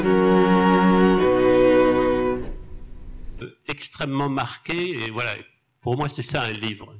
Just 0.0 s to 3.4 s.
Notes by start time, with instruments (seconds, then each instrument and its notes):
0.00 cello F#3, viola C#4, violin F#4 A#4
1.17 viola D#4, violin B4
1.23 cello B2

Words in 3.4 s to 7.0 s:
extrêmement marqué. Et voilà, pour moi, c'est ça un livre.